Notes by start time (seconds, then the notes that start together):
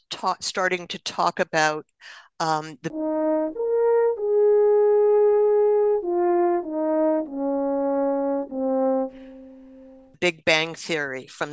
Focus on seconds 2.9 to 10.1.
2.90 D#4
3.55 A#4
4.17 G#4
6.02 F4
6.63 D#4
7.25 C#4
8.49 C4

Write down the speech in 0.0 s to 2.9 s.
ta- starting to talk about um, the